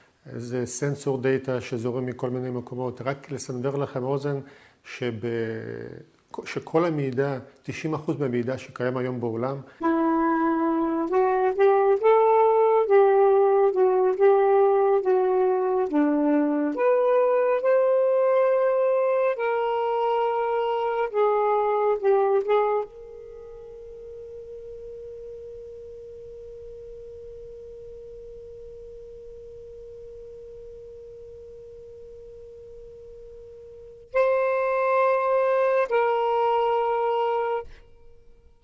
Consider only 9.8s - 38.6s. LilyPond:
\new Staff \with { instrumentName = "saxophone" } { \time 4/4 \tempo 4 = 69 e'4. fis'8 g'8 a'4 g'8~ | g'8 fis'8 g'4 fis'4 d'4 | b'4 c''2 ais'4~ | ais'4 gis'4 g'8 gis'8 ais'4~ |
ais'1~ | ais'1~ | ais'1 | c''2 ais'2 | }